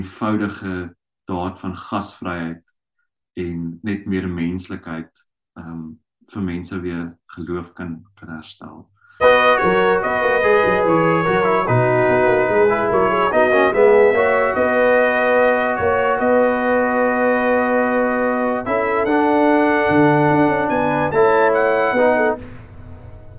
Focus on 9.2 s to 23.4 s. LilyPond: <<
  \new Staff \with { instrumentName = "trumpet" } { \time 4/4 \tempo 4 = 146 dis''4 cis''4 dis''2 | cis''2 b'2~ | b'4 cis''4 dis''4 e''4~ | e''4 dis''2. |
cis''4 dis''2.~ | dis''2. e''4 | fis''1 | gis''4 a''4 fis''2 | }
  \new Staff \with { instrumentName = "horn" } { \time 4/4 b'4 ais'4 b'2~ | b'4 ais'4 fis'2 | gis'4 ais'8 gis'8 fis'4 gis'4 | cis''4 b'2. |
cis''4 b'2.~ | b'2. a'4~ | a'1 | b'4 cis''2 b'8 a'8 | }
  \new Staff \with { instrumentName = "trombone" } { \time 4/4 fis'2. gis'4~ | gis'4 fis'8 e'8 dis'2~ | dis'8 e'4. dis'8 cis'8 b4 | fis'1~ |
fis'1~ | fis'2. e'4 | d'1~ | d'4 e'2 dis'4 | }
  \new Staff \with { instrumentName = "tuba" } { \time 4/4 b4 fis4 b8 ais8 gis8 fis8 | e4 fis4 b,4 b8 ais8 | gis4 fis4 b8 ais8 gis4 | ais4 b2. |
ais4 b2.~ | b2. cis'4 | d'2 d4 d'8 cis'8 | b4 a2 b4 | }
>>